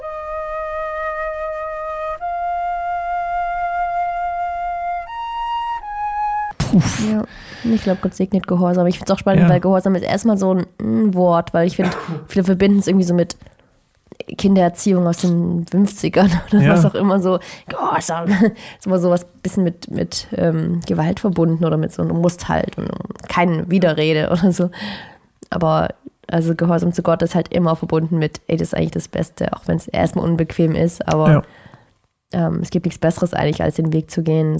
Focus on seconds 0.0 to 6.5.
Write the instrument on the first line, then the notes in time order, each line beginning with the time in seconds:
flute
0.00 D#5
2.19 F5
5.06 A#5
5.81 G#5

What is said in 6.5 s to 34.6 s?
Puff. Ja, ich glaube, Gott segnet Gehorsam. Aber ich finde es auch spannend, Ja. weil Gehorsam ist erstmal so ein, ein Wort, weil ich finde, viele verbinden es irgendwie so mit Kindererziehung aus den 50ern oder Ja. was auch immer so, Gehorsam, ist immer so was bisschen mit, mit ähm, Gewalt verbunden oder mit so einem Musst halt und keine Widerrede oder so. Aber also Gehorsam zu Gott ist halt immer verbunden mit, ey, das ist eigentlich das Beste, auch wenn es erstmal unbequem ist, aber Ja. ähm, es gibt nichts Besseres eigentlich, als den Weg zu gehen.